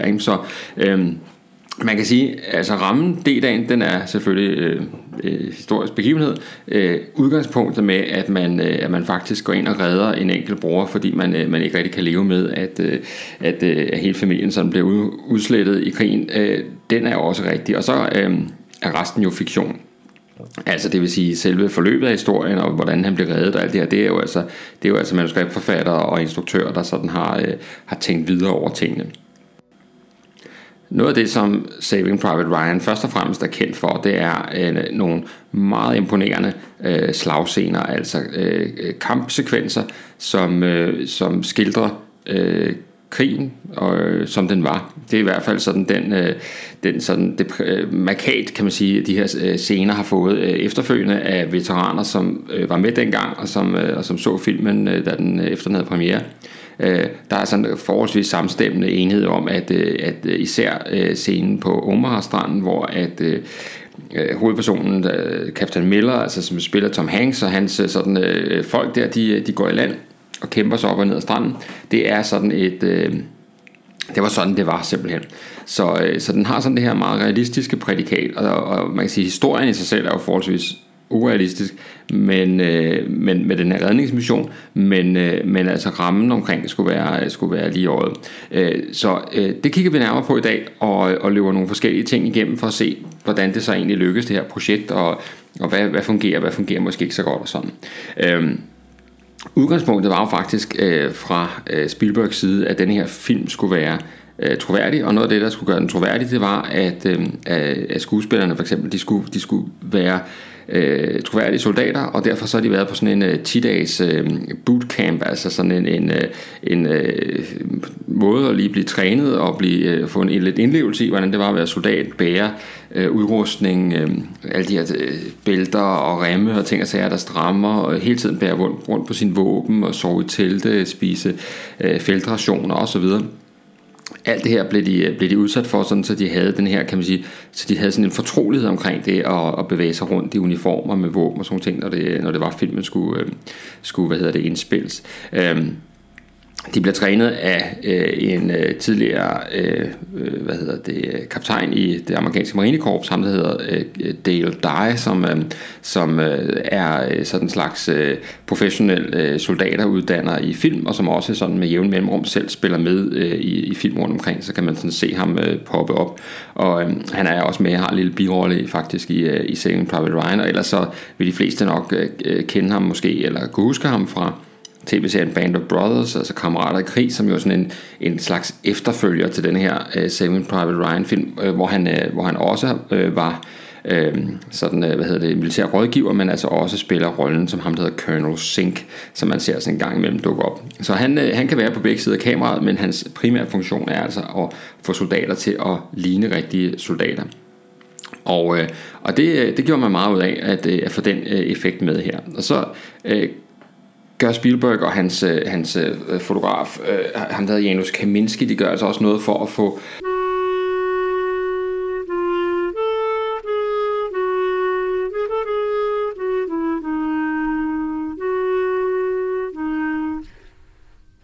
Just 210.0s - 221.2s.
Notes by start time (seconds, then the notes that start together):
210.00 F#4
212.06 F4
212.72 A4
213.43 G#4
214.10 F#4
215.10 G#4
215.28 A4
215.45 G#4
216.15 F#4
216.46 E4
216.81 D#4
218.17 F#4
219.52 D#4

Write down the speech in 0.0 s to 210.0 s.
Ikke? Så øh, man kan sige, altså rammen D-dagen, den er selvfølgelig øh, øh, historisk begivenhed. Øh, udgangspunktet med, at man, øh, at man faktisk går ind og redder en enkelt bror, fordi man, øh, man ikke rigtig kan leve med, at, øh, at, øh, at hele familien sådan bliver udslettet i krigen, øh, den er også rigtig. Og så øh, er resten jo fiktion. Altså det vil sige selve forløbet af historien og hvordan han blev reddet og alt det her, det er jo altså, det er jo altså manuskriptforfattere og instruktører, der sådan har, øh, har tænkt videre over tingene. Noget af det, som Saving Private Ryan først og fremmest er kendt for, det er øh, nogle meget imponerende øh, slagscener, altså øh, øh kampsekvenser, som, øh, som skildrer øh, krigen, og, øh, som den var. Det er i hvert fald sådan den, øh, den sådan, det øh, markat, kan man sige, de her øh, scener har fået øh, efterfølgende af veteraner, som øh, var med dengang, og som, øh, og som så filmen, øh, da den øh, efter den havde premiere. Øh, der er sådan en forholdsvis samstemmende enhed om, at, øh, at øh, især øh, scenen på Omaha-stranden, hvor at øh, øh, hovedpersonen, øh, Captain Miller, altså som spiller Tom Hanks, og hans øh, sådan, øh, folk der, de, øh, de går i land og kæmper sig op og ned ad stranden. Det er sådan et... Øh, det var sådan, det var simpelthen. Så, øh, så den har sådan det her meget realistiske prædikat, og, og man kan sige, at historien i sig selv er jo forholdsvis urealistisk, men, øh, men med den her redningsmission, men, øh, men altså rammen omkring skulle være, skulle være lige året. Øh, så øh, det kigger vi nærmere på i dag, og, og løber nogle forskellige ting igennem for at se, hvordan det så egentlig lykkes, det her projekt, og, og hvad, hvad fungerer, hvad fungerer måske ikke så godt og sådan. Øh, Udgangspunktet var jo faktisk øh, fra øh, Spielbergs side, at denne her film skulle være øh, troværdig, og noget af det, der skulle gøre den troværdig, det var, at, øh, at skuespillerne for eksempel, de skulle, de skulle være øh, Øh, troværdige soldater, og derfor så har de været på sådan en øh, 10-dages øh, bootcamp, altså sådan en, en, øh, en øh, måde at lige blive trænet og blive, øh, få en, en lidt indlevelse i, hvordan det var at være soldat, bære øh, udrustning, øh, alle de her øh, bælter og remme og ting og sager, der strammer, og hele tiden bære rundt, rundt på sin våben og sove i telte, spise øh, feltrationer osv alt det her blev de, øh, blev de udsat for, sådan, så de havde den her, kan man sige, så de havde sådan en fortrolighed omkring det, at, at bevæge sig rundt i uniformer med våben og sådan ting, når det, når det var filmen skulle, øh, skulle hvad hedder det, indspilles. Øhm, de bliver trænet af øh, en øh, tidligere øh, øh, hvad hedder det, kaptajn i det amerikanske marinekorps, ham der hedder øh, Dale Dye, som, øh, som øh, er øh, sådan en slags øh, professionel øh, soldateruddanner i film, og som også sådan med jævn mellemrum selv spiller med øh, i, i film rundt omkring, så kan man sådan se ham øh, poppe op. Og øh, han er også med, har en lille birolle faktisk i, øh, i Saving Private Ryan, og ellers så vil de fleste nok øh, øh kende ham måske, eller kunne huske ham fra tv-serien Band of Brothers, altså Kammerater i krig, som jo er sådan en, en slags efterfølger til den her uh, Saving Private Ryan film, øh, hvor, han, øh, hvor han også øh, var øh, sådan, øh, hvad hedder det, militær rådgiver, men altså også spiller rollen som ham, der hedder Colonel Sink, som man ser sådan en gang imellem dukke op. Så han, øh, han kan være på begge sider af kameraet, men hans primære funktion er altså at få soldater til at ligne rigtige soldater. Og, øh, og det, øh, det gjorde man meget ud af at, øh, at få den øh, effekt med her. Og så øh, gør Spielberg og hans, øh, hans øh, fotograf, øh, ham der Janus Kaminski, de gør altså også noget for at få,